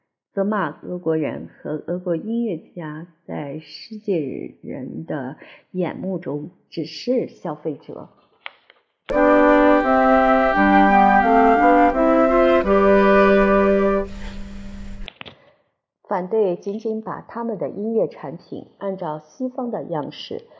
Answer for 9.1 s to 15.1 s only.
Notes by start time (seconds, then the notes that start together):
9.10 B3 D4 G4 D5
9.82 C4 E5
10.52 G3 D4 G5
10.88 B3
11.21 A3 C4 F5
11.56 B3 D4
11.92 C4 E4 E5
12.27 F4 C5
12.63 G3 G4 B4 D5